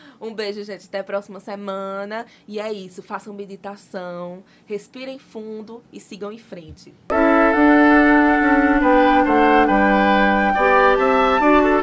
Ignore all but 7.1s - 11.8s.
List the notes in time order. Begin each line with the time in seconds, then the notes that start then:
7.10 C#4 E4 A4 E5
7.52 D4 F#5
8.40 C#4
8.80 B3 B4 G5
9.24 A3 C5 F#5
9.66 G3 B4 G5
10.54 B3 G4 D5
10.94 C4 E5 A5
11.40 D4 F#4 D5
11.63 A4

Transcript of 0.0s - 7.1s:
Um beijo, gente. Até a próxima semana. E é isso. Façam meditação, respirem fundo e sigam em frente.